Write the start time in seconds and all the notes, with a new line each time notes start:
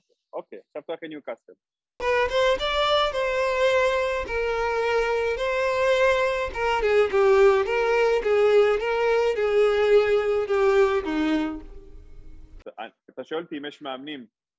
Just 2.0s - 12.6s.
2.00 B4
2.29 C5
2.59 D5
3.12 C5
4.26 A#4
5.37 C5
6.54 A#4
6.82 G#4
7.11 G4
7.65 A#4
8.23 G#4
8.80 A#4
9.35 G#4
10.47 G4
11.04 D#4